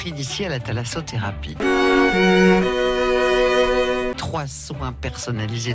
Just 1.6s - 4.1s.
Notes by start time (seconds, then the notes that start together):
1.60 A#3 C#4 F#4 F#5
2.12 F#3 F#4 A#4
2.60 B3 B4 D#5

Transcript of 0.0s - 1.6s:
initié à la thalassothérapie.